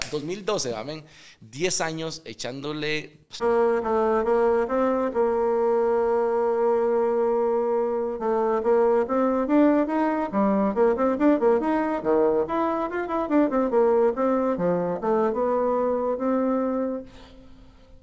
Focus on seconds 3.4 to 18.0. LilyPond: \new Staff \with { instrumentName = "bassoon" } { \time 4/4 \tempo 4 = 141 ais4 a4 ais4 c'4 | ais1~ | ais2.~ ais16 a8.~ | a16 ais4 c'4 d'4 dis'8.~ |
dis'16 g4 ais8 c'8 d'8 ais8 dis'8.~ | dis'16 dis4 e'4 f'8 e'8 d'8 c'16~ | c'16 ais4 c'4 f4 a8. | b2 c'2 | }